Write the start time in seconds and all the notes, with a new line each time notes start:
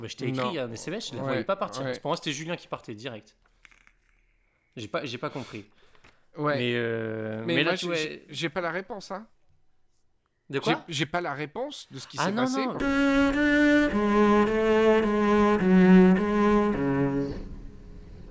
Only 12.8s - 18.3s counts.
12.80 C#4
13.33 D4
13.91 G#3
14.47 A3
15.03 G#3
15.59 F#3
16.17 G#3
16.74 C#3